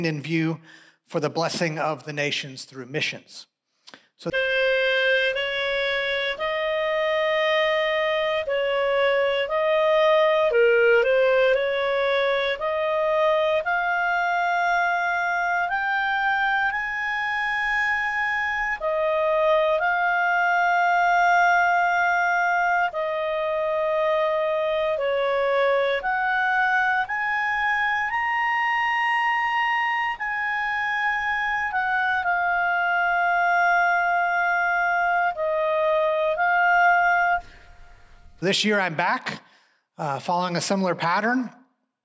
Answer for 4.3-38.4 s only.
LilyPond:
\new Staff \with { instrumentName = "clarinet" } { \time 4/4 \tempo 4 = 58 c''4 cis''4 dis''2 | cis''4 dis''4 ais'8 c''8 cis''4 | dis''4 f''2 g''4 | gis''2 dis''4 f''4~ |
f''2 dis''2 | cis''4 fis''4 gis''4 ais''4~ | ais''4 gis''4. fis''8 f''4~ | f''2 dis''4 f''4 | }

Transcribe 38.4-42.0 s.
this year I'm back uh, following a similar pattern